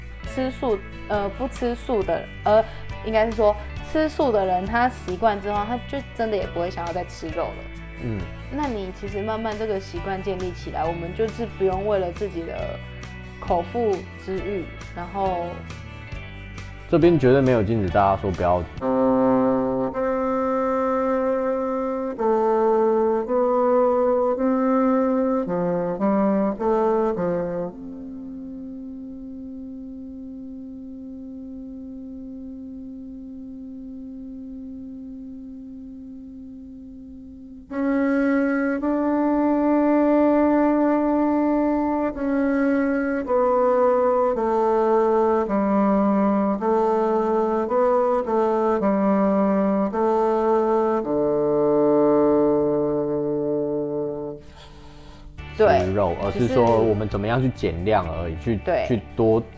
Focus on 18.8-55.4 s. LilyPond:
\new Staff \with { instrumentName = "bassoon" } { \time 4/4 \tempo 4 = 54 c4 c'2 a4 | b4 c'4 f8 g8 a8 f8 | c'1~ | c'1~ |
c'4 cis'4 d'2~ | d'4 cis'4 b4 a4 | g4 a4 b8 a8 g4 | a4 d2. | }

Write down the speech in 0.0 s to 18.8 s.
吃素，呃，不吃素的，呃，应该是说吃素的人，他习惯之后，他就真的也不会想要再吃肉了。嗯，那你其实慢慢这个习惯建立起来，我们就是不用为了自己的口腹之欲，然后这边绝对没有禁止大家说不要